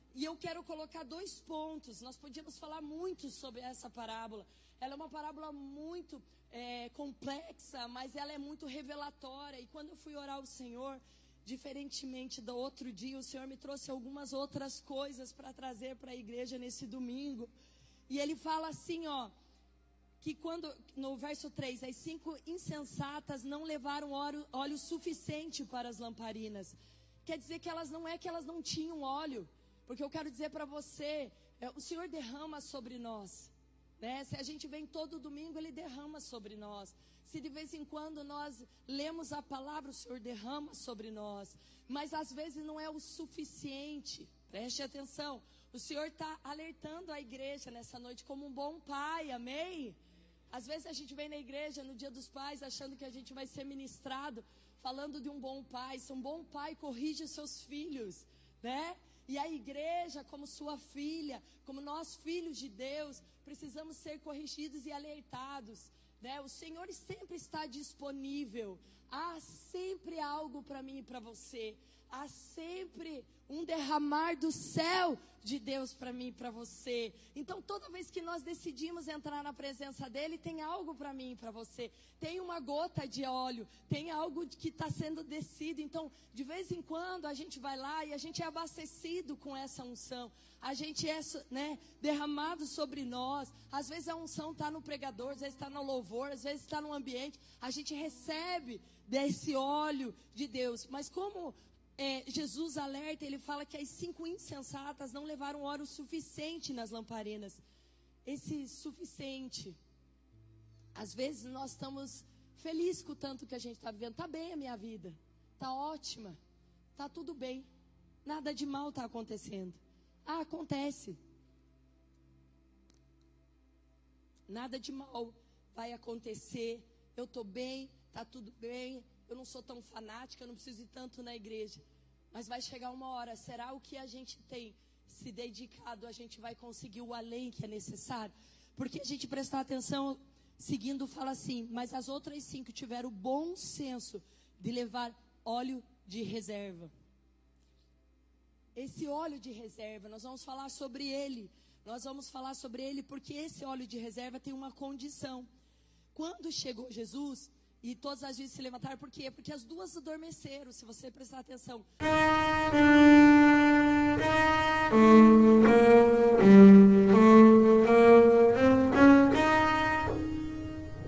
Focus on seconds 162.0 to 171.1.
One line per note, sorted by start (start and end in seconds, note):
162.00 162.72 D#4
162.72 164.18 D4
164.19 164.91 D#4
164.91 165.64 A3
165.66 166.39 A#3
166.41 167.13 G3
167.13 167.85 A3
167.85 168.55 A#3
168.55 168.92 C4
168.94 169.31 C#4
169.34 170.07 D#4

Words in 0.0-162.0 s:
E eu quero colocar dois pontos. Nós podíamos falar muito sobre essa parábola. Ela é uma parábola muito é, complexa, mas ela é muito revelatória. E quando eu fui orar ao Senhor, diferentemente do outro dia, o Senhor me trouxe algumas outras coisas para trazer para a igreja nesse domingo. E ele fala assim, ó que quando, no verso 3, as cinco insensatas não levaram óleo, óleo suficiente para as lamparinas. Quer dizer que elas não é que elas não tinham óleo, porque eu quero dizer para você, é, o Senhor derrama sobre nós. Né? Se a gente vem todo domingo, Ele derrama sobre nós. Se de vez em quando nós lemos a palavra, o Senhor derrama sobre nós. Mas às vezes não é o suficiente. Preste atenção. O Senhor está alertando a igreja nessa noite como um bom pai, amém? Às vezes a gente vem na igreja no dia dos pais achando que a gente vai ser ministrado, falando de um bom pai. Se um bom pai corrige seus filhos, né? E a igreja, como sua filha, como nós filhos de Deus, precisamos ser corrigidos e alertados. Né? O Senhor sempre está disponível. Há sempre algo para mim e para você. Há sempre um derramar do céu de Deus para mim e para você. Então, toda vez que nós decidimos entrar na presença dele, tem algo para mim e para você. Tem uma gota de óleo, tem algo que está sendo descido. Então, de vez em quando a gente vai lá e a gente é abastecido com essa unção. A gente é né, derramado sobre nós. Às vezes a unção está no pregador, às vezes está no louvor, às vezes está no ambiente. A gente recebe desse óleo de Deus. Mas como é, Jesus alerta, ele fala que as cinco insensatas não levaram óleo suficiente nas lamparinas. Esse suficiente. Às vezes nós estamos felizes com o tanto que a gente está vivendo. Está bem a minha vida. Está ótima. Está tudo bem. Nada de mal está acontecendo. Ah, acontece. Nada de mal vai acontecer. Eu estou bem, está tudo bem. Eu não sou tão fanática, eu não preciso ir tanto na igreja. Mas vai chegar uma hora, será o que a gente tem se dedicado, a gente vai conseguir o além que é necessário? Porque a gente prestar atenção, seguindo, fala assim: Mas as outras cinco tiveram o bom senso de levar óleo de reserva. Esse óleo de reserva, nós vamos falar sobre ele. Nós vamos falar sobre ele porque esse óleo de reserva tem uma condição. Quando chegou Jesus, e todas as vezes se levantaram, por quê? Porque as duas adormeceram, se você prestar atenção.